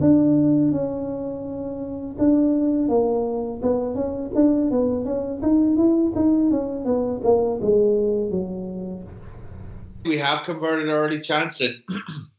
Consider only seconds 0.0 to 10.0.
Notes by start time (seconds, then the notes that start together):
0.00 D4
0.71 C#4
2.18 D4
2.88 A#3
3.62 B3
3.94 C#4
4.34 D4
4.71 B3
5.05 C#4
5.42 D#4
5.76 E4
6.15 D#4
6.50 C#4
6.84 B3
7.24 A#3
7.61 G#3
8.30 F#3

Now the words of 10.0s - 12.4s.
we have converted our early chance, and